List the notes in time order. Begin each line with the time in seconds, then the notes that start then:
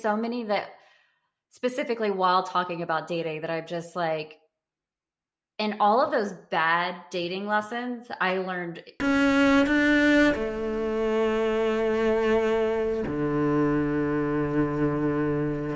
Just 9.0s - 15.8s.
9.00 C#4
9.66 D4
10.34 A3
13.06 D3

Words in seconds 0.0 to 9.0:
so many that specifically while talking about dating that I'm just like, in all of those bad dating lessons, I learned